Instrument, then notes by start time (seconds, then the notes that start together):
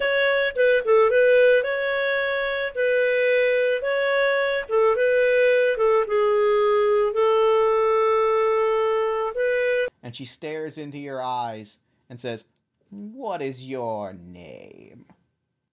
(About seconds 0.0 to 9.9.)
clarinet
0.00 C#5
0.55 B4
0.84 A4
1.10 B4
1.63 C#5
2.74 B4
3.82 C#5
4.69 A4
4.95 B4
5.77 A4
6.07 G#4
7.13 A4
9.34 B4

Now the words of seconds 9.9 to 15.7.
And she stares into your eyes and says, What is your name?